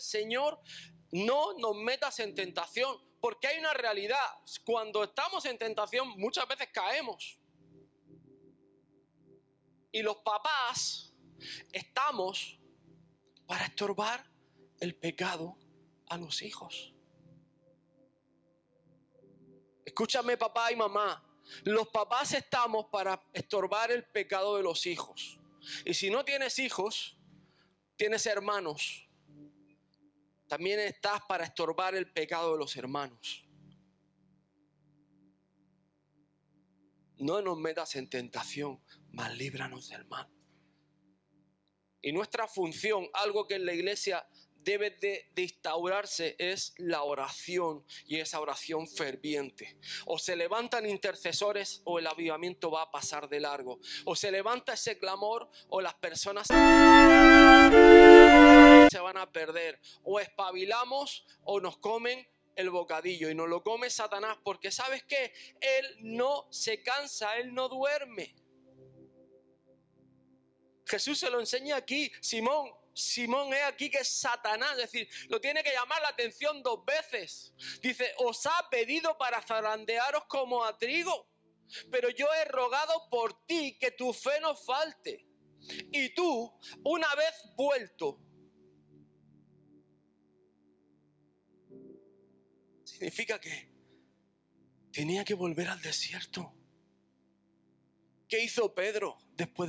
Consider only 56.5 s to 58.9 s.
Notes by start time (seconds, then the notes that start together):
56.50 C#4 E4 E5 A5
57.08 G5
57.70 D4 F4 A4 F5
58.30 D4 B4